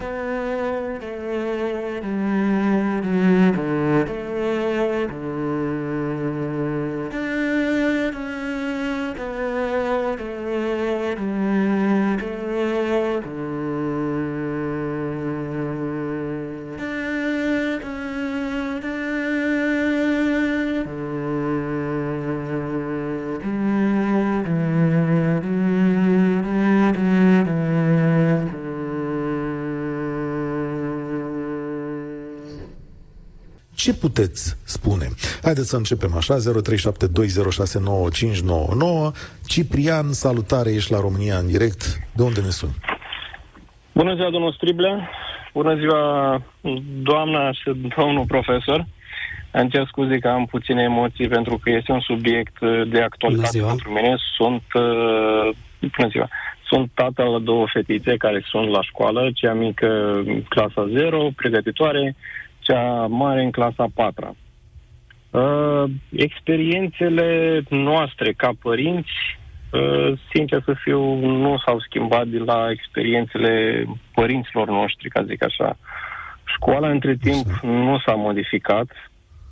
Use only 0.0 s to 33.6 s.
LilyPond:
\new Staff \with { instrumentName = "cello" } { \time 4/4 \tempo 4 = 59 b4 a4 g4 fis8 d8 | a4 d2 d'4 | cis'4 b4 a4 g4 | a4 d2.~ |
d8 d'4 cis'4 d'4.~ | d'8 d2~ d8 g4 | e4 fis4 g8 fis8 e4 | d1 | }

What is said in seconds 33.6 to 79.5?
ce puteți spune? Haideți să începem așa, 0372069599. Ciprian, salutare, ești la România în direct. De unde ne suni? Bună ziua, domnul Striblea. Bună ziua, doamna și domnul profesor. Îmi cer scuze că am puține emoții pentru că este un subiect uh, de actualitate pentru mine. Sunt, uh, bună ziua, sunt tatăl la două fetițe care sunt la școală, cea mică clasa 0, pregătitoare, cea mare în clasa 4. Uh, experiențele noastre ca părinți, uh, sincer să fiu, nu s-au schimbat de la experiențele părinților noștri, ca zic așa. Școala între timp nu s-a modificat,